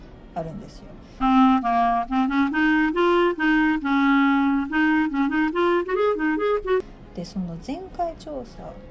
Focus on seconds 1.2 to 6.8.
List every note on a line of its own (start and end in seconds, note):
1.20 1.62 C4
1.62 2.05 A#3
2.08 2.28 C4
2.28 2.49 C#4
2.51 2.92 D#4
2.92 3.35 F4
3.36 3.79 D#4
3.81 4.67 C#4
4.69 5.09 D#4
5.09 5.28 C#4
5.28 5.49 D#4
5.52 5.84 F4
5.85 5.95 F#4
5.95 6.15 G#4
6.15 6.37 D#4
6.37 6.58 G#4
6.64 6.80 F#4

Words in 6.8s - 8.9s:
でその前回調査